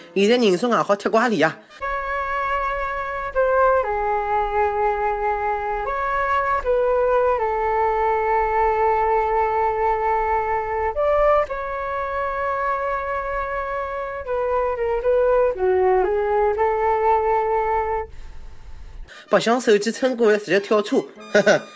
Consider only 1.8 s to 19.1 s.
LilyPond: \new Staff \with { instrumentName = "flute" } { \time 4/4 \tempo 4 = 118 cis''2. c''4 | gis'1 | cis''4. b'4. a'4~ | a'1~ |
a'2 d''4 cis''4~ | cis''1~ | cis''8 b'4 ais'8 b'4 fis'4 | gis'4 a'2. | }